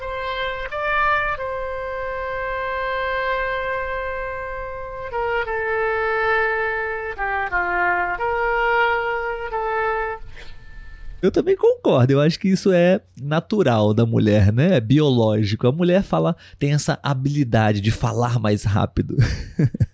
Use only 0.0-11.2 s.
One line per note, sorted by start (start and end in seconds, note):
0.00 0.68 C5
0.70 1.38 D5
1.38 5.11 C5
5.11 5.45 A#4
5.45 7.16 A4
7.16 7.50 G4
7.50 8.18 F4
8.18 9.51 A#4
9.51 10.19 A4